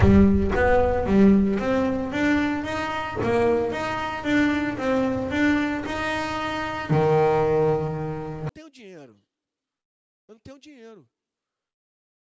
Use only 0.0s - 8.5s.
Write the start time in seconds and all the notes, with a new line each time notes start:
0.00 G3
0.55 B3
1.05 G3
1.59 C4
2.12 D4
2.64 D#4
3.23 A#3
3.71 D#4
4.24 D4
4.77 C4
5.30 D4
5.85 D#4
6.90 D#3